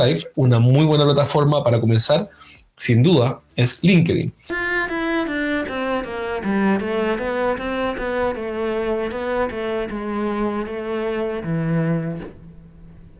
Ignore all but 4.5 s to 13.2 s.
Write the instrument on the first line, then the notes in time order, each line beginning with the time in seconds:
cello
4.50 F4
4.88 E4
5.27 D4
5.68 C4
6.04 A#3
6.44 G3
6.80 A3
7.18 B3
7.57 C4
7.97 B3
8.35 A3
9.11 B3
9.50 A3
9.90 G#3
10.66 A3
11.43 E3